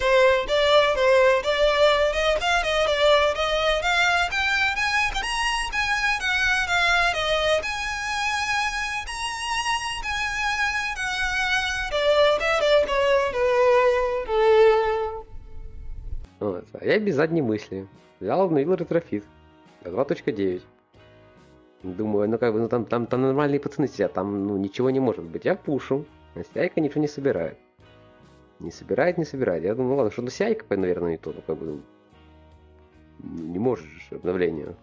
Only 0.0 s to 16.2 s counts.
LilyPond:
\new Staff \with { instrumentName = "violin" } { \time 4/4 \tempo 4 = 126 c''4 d''4 c''4 d''4~ | d''8 dis''8 f''8 dis''8 d''4 dis''4 | f''4 g''4 gis''8. g''16 ais''4 | gis''4 fis''4 f''4 dis''4 |
gis''2. ais''4~ | ais''4 gis''2 fis''4~ | fis''4 d''4 e''8 d''8 cis''4 | b'2 a'2 | }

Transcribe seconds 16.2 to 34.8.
Вот. А я без задней мысли взял, обновил Retrofit 2.9. Думаю, ну как бы, ну там, там, там нормальные пацаны сидят, там ну, ничего не может быть. Я пушу, а CI ничего не собирает. Не собирает, не собирает. Я думаю, ладно, что-то CI, наверное, не то, ну как бы не можешь обновление.